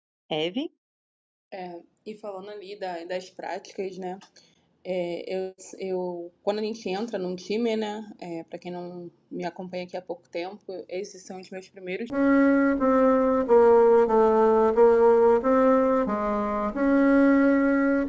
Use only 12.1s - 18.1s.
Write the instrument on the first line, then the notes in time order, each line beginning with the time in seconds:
bassoon
12.10 C#4
12.79 C4
13.47 A#3
14.07 A3
14.74 A#3
15.42 C4
16.06 G#3
16.74 C#4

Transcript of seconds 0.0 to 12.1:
Eve? É, e falando ali da, das práticas, né? É, eu, eu, quando a gente entra num time, né? É, para quem não me acompanha aqui há pouco tempo, esses são os meus primeiros